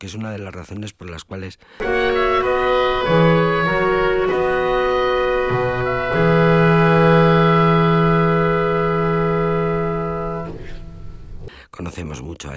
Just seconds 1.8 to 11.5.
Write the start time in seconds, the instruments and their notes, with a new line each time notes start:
1.80 double bass A#3, clarinet F#4, oboe C#5 F#5
2.14 oboe E5
2.41 double bass B3, oboe B4 D#5
3.04 double bass E3, clarinet G#4, oboe C#5
3.65 double bass F#3, clarinet F#4, oboe A#4
4.29 double bass B3, oboe B4 D#5
5.50 double bass B2
5.84 oboe E5
6.11 double bass E3, clarinet G#4